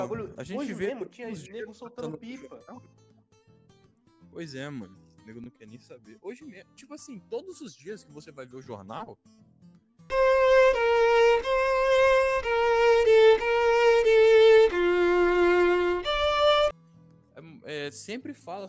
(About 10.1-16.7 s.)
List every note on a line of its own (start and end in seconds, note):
10.10 10.74 C5
10.74 11.39 A#4
11.43 12.42 C5
12.43 13.05 A#4
13.05 13.38 A4
13.39 14.04 A#4
14.04 14.69 A4
14.71 16.03 F4
16.04 16.70 D5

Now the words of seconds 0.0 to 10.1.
bagulho, a gente hoje vê. mesmo tinha nego soltando pipa. Pois é, mano. O nego não quer nem saber. Hoje mesmo, tipo assim, todos os dias que você vai ver o jornal,